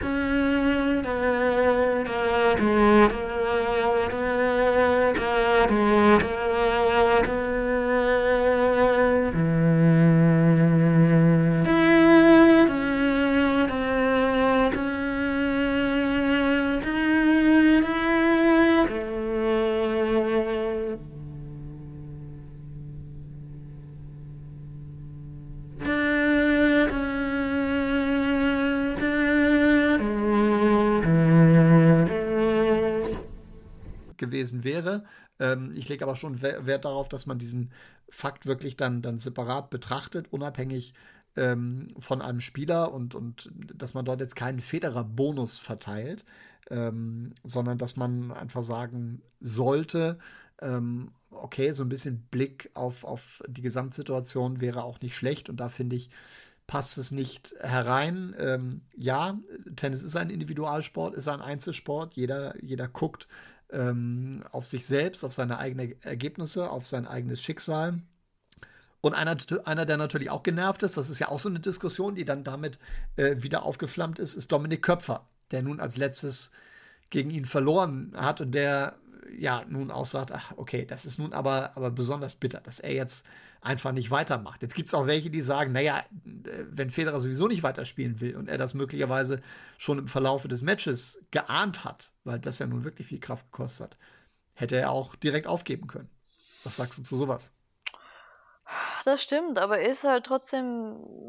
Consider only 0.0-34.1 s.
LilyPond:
\new Staff \with { instrumentName = "cello" } { \time 4/4 \tempo 4 = 58 cis'4 b4 ais8 gis8 ais4 | b4 ais8 gis8 ais4 b4~ | b4 e2~ e16 e'8.~ | e'16 cis'4 c'4 cis'4.~ cis'16~ |
cis'16 dis'4 e'4 a4.~ a16~ | a16 d2.~ d8.~ | d4 d'4 cis'2 | d'4 gis4 e4 a4 | }